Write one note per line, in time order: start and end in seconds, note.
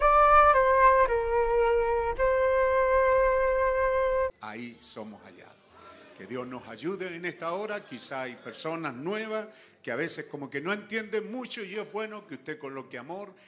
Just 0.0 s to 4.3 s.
0.00 0.54 D5
0.54 1.07 C5
1.07 2.14 A#4
2.17 4.30 C5